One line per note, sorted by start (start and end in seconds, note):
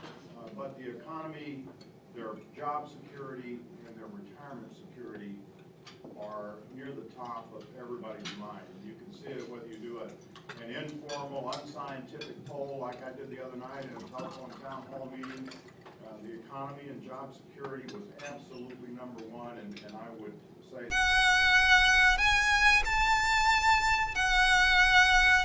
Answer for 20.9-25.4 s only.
20.90 22.17 F#5
22.17 22.83 G#5
22.84 24.15 A5
24.15 25.45 F#5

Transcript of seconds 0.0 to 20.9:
uh, but the economy, their job security, and their retirement security are near the top of everybody's mind. And you can see it whether you do a, an informal, unscientific poll like I did the other night in a telephone town hall meeting. Uh, The economy and job security was absolutely number one, and, and I would say